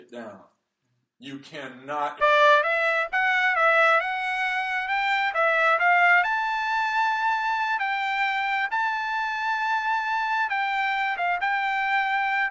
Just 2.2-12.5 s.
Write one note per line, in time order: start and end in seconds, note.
2.20 2.63 D5
2.63 3.07 E5
3.11 3.55 F#5
3.55 4.00 E5
4.00 4.87 F#5
4.87 5.32 G5
5.33 5.78 E5
5.79 6.23 F5
6.23 7.79 A5
7.79 8.68 G5
8.70 10.49 A5
10.49 11.17 G5
11.17 11.39 F5
11.40 12.50 G5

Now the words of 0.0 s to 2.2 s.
it down. You cannot